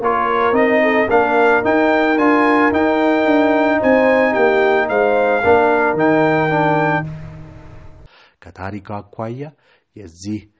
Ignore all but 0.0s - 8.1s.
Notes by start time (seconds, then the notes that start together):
0.00 A#3 F4 A#4 C#5
0.52 C4 D#4 D#5
0.82 A4
1.08 A#3 D4 A#4 F5
1.63 D#4 G5
2.17 D4 F4 G#5
2.71 D#4 G5
3.25 D4
3.79 C4 C5 G#5
4.31 A#3 G4 G5
4.88 G#3 C5 F5
5.43 A#3 D4 A#4
5.93 D#3 D#4 G5
6.49 D4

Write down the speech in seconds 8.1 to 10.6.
ከታሪክ አኳያ የዚህ